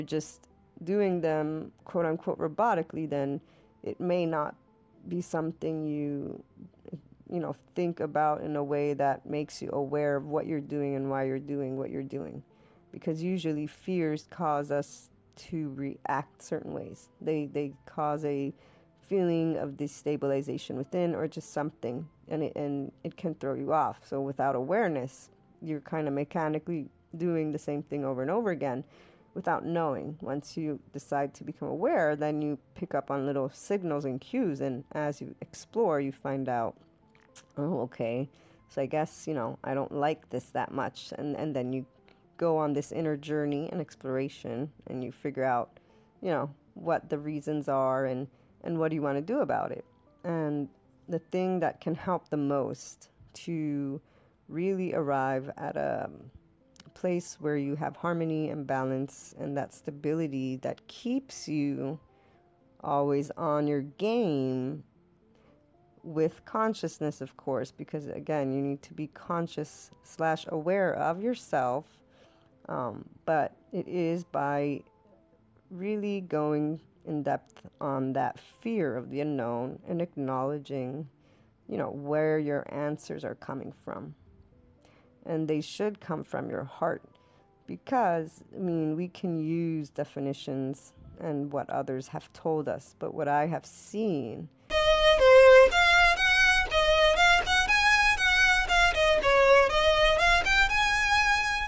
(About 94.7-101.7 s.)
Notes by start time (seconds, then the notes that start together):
94.70 D#5
95.19 C5
95.71 F5
96.16 F#5
96.71 D#5
97.16 F5
97.46 F#5
97.67 G#5
98.16 F#5
98.68 F5
98.94 D#5
99.22 C#5
99.69 D#5
100.18 F5
100.45 G5
100.69 G#5